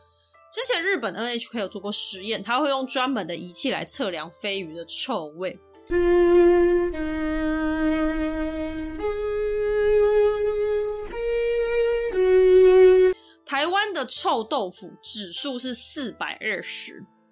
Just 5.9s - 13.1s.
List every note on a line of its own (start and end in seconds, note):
5.90 6.92 F4
6.92 8.98 D#4
8.98 11.05 G#4
11.11 12.12 A#4
12.12 13.13 F#4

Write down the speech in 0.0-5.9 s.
之前日本 NHK 有做过实验，他会用专门的仪器来测量飞鱼的臭味。